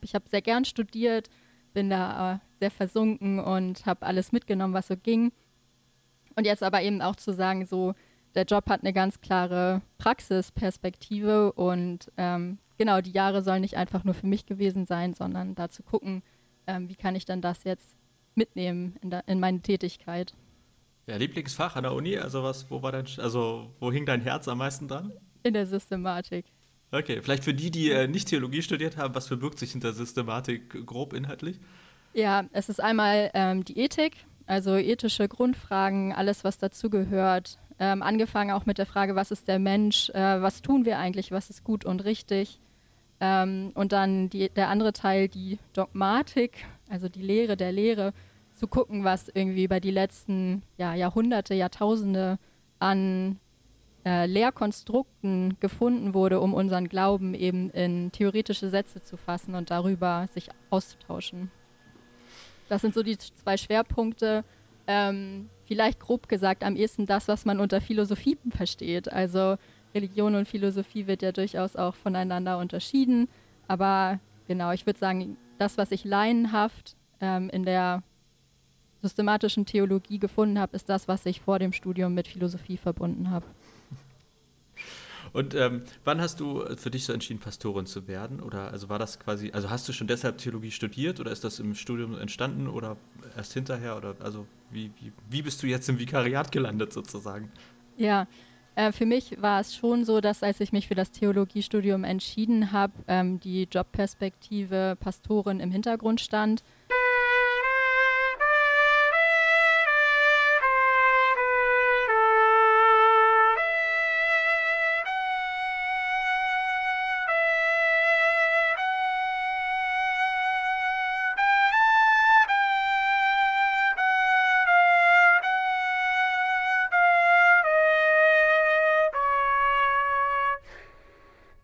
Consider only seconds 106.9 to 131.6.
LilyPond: \new Staff \with { instrumentName = "trumpet" } { \time 4/4 \tempo 4 = 81 b'4 c''4 d''4 e''4 | d''4 c''4 b'4 a'4~ | a'4 e''2 fis''4~ | fis''2 e''2 |
fis''2.~ fis''8 g''8 | a''4 g''2 fis''4 | f''4 fis''2 f''4 | dis''2 cis''2 | }